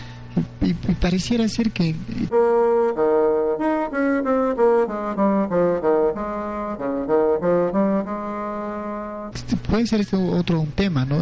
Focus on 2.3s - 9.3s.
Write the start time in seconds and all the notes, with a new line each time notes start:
2.30 A#3
2.94 D#3
3.58 D#4
3.91 C#4
4.23 C4
4.56 A#3
4.87 G#3
5.15 G3
5.49 F3
5.81 D#3
6.14 G#3
6.77 C#3
7.06 D#3
7.40 F3
7.72 G3
8.04 G#3